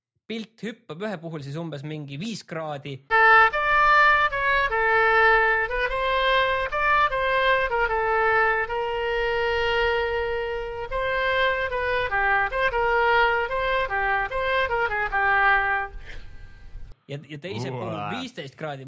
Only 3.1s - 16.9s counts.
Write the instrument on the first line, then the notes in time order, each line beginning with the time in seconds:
oboe
3.10 A4
3.52 D5
4.31 C#5
4.69 A4
5.69 B4
5.89 C5
6.71 D5
7.10 C5
7.70 A#4
7.88 A4
8.68 A#4
10.90 C5
11.70 B4
12.09 G4
12.51 C5
12.71 A#4
13.49 C5
13.88 G4
14.30 C5
14.69 A#4
14.89 G#4
15.11 G4